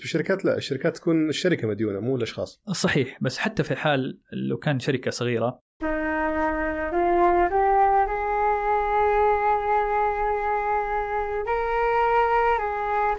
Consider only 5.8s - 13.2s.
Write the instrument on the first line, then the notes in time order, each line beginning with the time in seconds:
flute
5.81 D#4
6.92 F4
7.50 G4
8.06 G#4
11.46 A#4
12.58 G#4